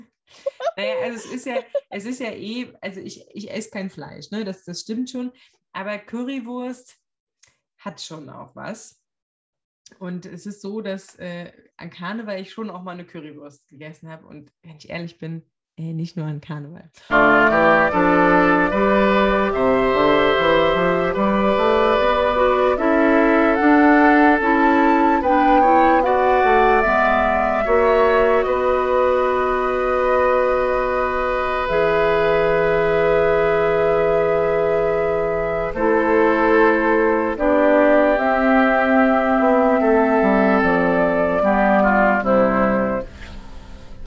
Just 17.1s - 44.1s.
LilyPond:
<<
  \new Staff \with { instrumentName = "flute" } { \time 4/4 \tempo 4 = 74 d''2. e''4~ | e''4 d''2 e''4 | fis''4 a''4 g''4 fis''4 | e''2 dis''2~ |
dis''2 e''2~ | e''2. c''4~ | c''4 d''4 e''2~ | e''4 d''2 c''4 | }
  \new Staff \with { instrumentName = "oboe" } { \time 4/4 f'8 g'8 a'4 b'4 c''4~ | c''4 b'2 a'4~ | a'2 b'8 cis''8 d''4~ | d''4 cis''4 b'2~ |
b'1~ | b'2. a'4~ | a'4 g'2. | a'2 g'8 f'8 e'4 | }
  \new Staff \with { instrumentName = "clarinet" } { \time 4/4 a4 d'4 g'2~ | g'2~ g'8 fis'8 e'4 | d'4 e'4 d'8 e'8 fis'4 | b4 fis'2.~ |
fis'2 gis'2~ | gis'2. e'4~ | e'4 d'4 c'2~ | c'2 b4 g4 | }
  \new Staff \with { instrumentName = "bassoon" } { \time 4/4 d8 e8 f4 g4 c8 d8 | e8 f8 g8 a8 b4 cis'4 | d'4 cis'4 b4. a8 | gis4 ais4 b2~ |
b2 e2~ | e2. a4~ | a4 b4 c'4. b8 | a8 g8 f4 g4 c4 | }
>>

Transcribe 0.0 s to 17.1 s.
naja, also es ist ja, es ist ja eh, also ich, ich esse kein Fleisch, ne? Das, das stimmt schon. Aber Currywurst hat schon auch was. Und es ist so, dass äh, an Karneval ich schon auch mal eine Currywurst gegessen habe. Und wenn ich ehrlich bin, nicht nur an Karneval.